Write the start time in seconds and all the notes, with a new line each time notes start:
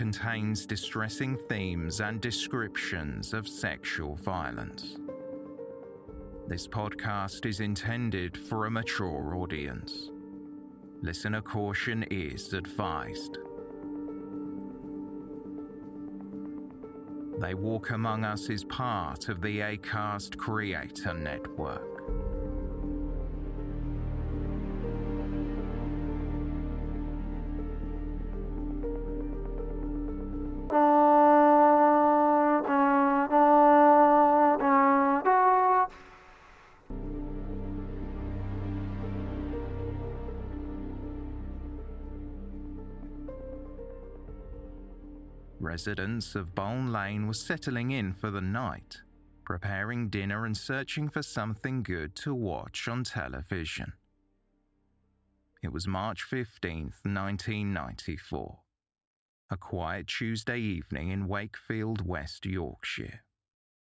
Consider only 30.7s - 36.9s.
30.70 D4
32.67 C#4
33.30 D4
34.60 C#4
35.24 F#4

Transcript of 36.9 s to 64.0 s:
Residents of Balne Lane were settling in for the night, preparing dinner and searching for something good to watch on television. It was March 15th, 1994, a quiet Tuesday evening in Wakefield, West Yorkshire.